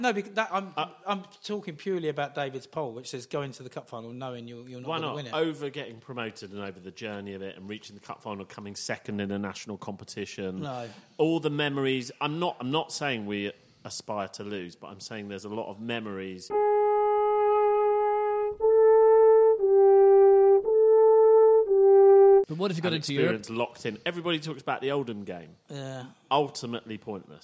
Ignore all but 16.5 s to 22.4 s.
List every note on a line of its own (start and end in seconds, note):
16.50 18.55 G#4
18.60 19.58 A4
19.58 20.62 G4
20.64 21.66 A4
21.66 22.43 G4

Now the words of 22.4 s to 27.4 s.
But what if you got into Europe? experience locked in? Everybody talks about the Oldham game. Yeah, Ultimately pointless.